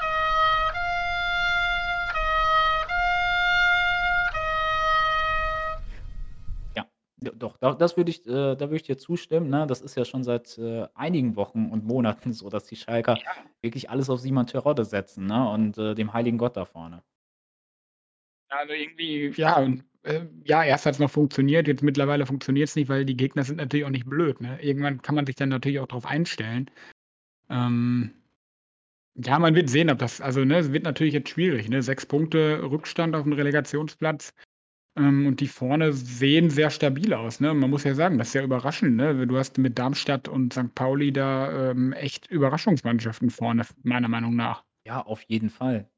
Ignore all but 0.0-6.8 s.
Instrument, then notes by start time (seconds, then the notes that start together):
oboe
0.00 D#5
0.73 F5
2.13 D#5
2.88 F5
4.33 D#5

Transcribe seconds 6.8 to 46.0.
Ja, doch, da das würde ich äh, da würde ich dir zustimmen, ne? Das ist ja schon seit, äh, einigen Wochen und Monaten so, dass die Schalker Ja. wirklich alles auf Simon Terodde setzen, ne, und, äh, dem heiligen Gott da vorne. Also, irgendwie ja, und, äh, ja, erst hat's noch funktioniert, jetzt mittlerweile funktioniert's nicht, weil die Gegner sind natürlich auch nicht blöd, ne? Irgendwann kann man sich dann natürlich auch drauf einstellen. Ähm ja, man wird sehen, ob das also, ne, es wird natürlich jetzt schwierig, ne? 6 Punkte Rückstand aufm Relegationsplatz, ähm, und die vorne sehen sehr stabil aus, ne? Man muss ja sagen, das ist ja überraschend, ne? Du hast mit Darmstadt und St. Pauli da, ähm, echt Überraschungsmannschaften vorne, meiner Meinung nach. Ja, auf jeden Fall.